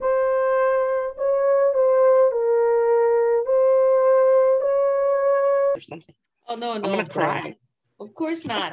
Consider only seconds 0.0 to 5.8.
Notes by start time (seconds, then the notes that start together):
0.00 C5
1.17 C#5
1.74 C5
2.31 A#4
3.45 C5
4.60 C#5